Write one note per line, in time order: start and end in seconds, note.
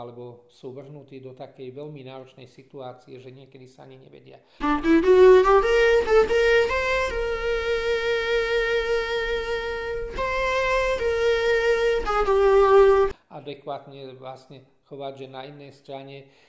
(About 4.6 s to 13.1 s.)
4.61 4.82 D4
4.83 5.03 E4
5.03 5.44 F#4
5.44 5.62 G4
5.62 6.04 A#4
6.06 6.27 A4
6.29 6.69 A#4
6.69 7.10 C5
7.10 10.14 A#4
10.17 10.99 C5
10.99 12.04 A#4
12.05 12.25 G#4
12.25 13.09 G4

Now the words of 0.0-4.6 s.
alebo sú vrhnutí do takej veľmi náročnej situácie, že niekedy sa ani nevedia